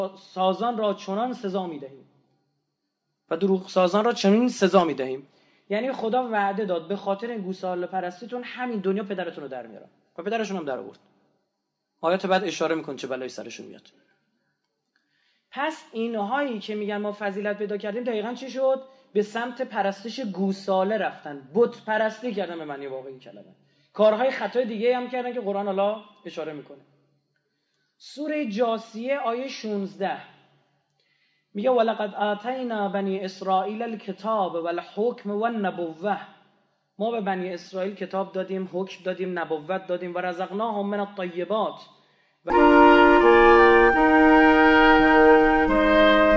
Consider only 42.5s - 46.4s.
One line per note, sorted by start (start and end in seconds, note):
42.50 43.21 D4
42.50 43.91 F4
42.50 43.20 A#4
42.50 43.21 A#5
43.20 43.92 A#3
43.20 43.90 D5
43.20 43.57 G#5
43.57 45.69 G5
43.93 46.36 D#4
43.93 44.98 D#4
43.93 45.68 A#4
44.98 45.67 D#3
45.67 46.36 G#3
45.67 46.36 C5
45.67 46.36 D#5